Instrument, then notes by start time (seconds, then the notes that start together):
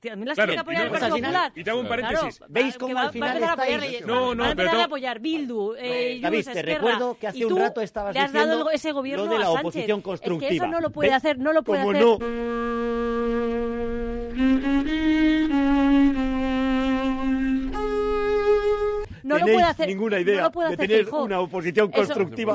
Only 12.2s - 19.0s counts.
viola
12.20 A#3
14.37 C4
14.63 C#4
14.85 D#4
15.49 C#4
16.14 C4
17.74 G#4